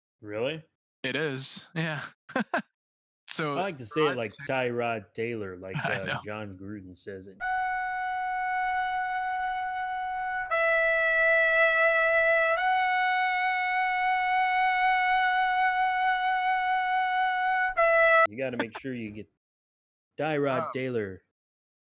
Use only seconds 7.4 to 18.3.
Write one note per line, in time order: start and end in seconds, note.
7.40 10.50 F#5
10.50 12.57 E5
12.57 17.74 F#5
17.76 18.26 E5